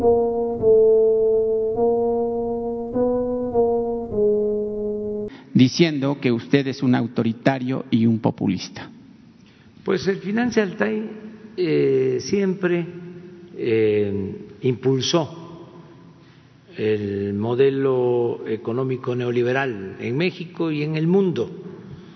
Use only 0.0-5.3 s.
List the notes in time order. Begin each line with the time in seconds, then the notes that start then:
0.00 A#3
0.59 A3
1.75 A#3
2.93 B3
3.52 A#3
4.11 G#3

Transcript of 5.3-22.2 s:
diciendo que usted es un autoritario y un populista? Pues el Financial Times eh, siempre eh, impulsó el modelo económico neoliberal en México y en el mundo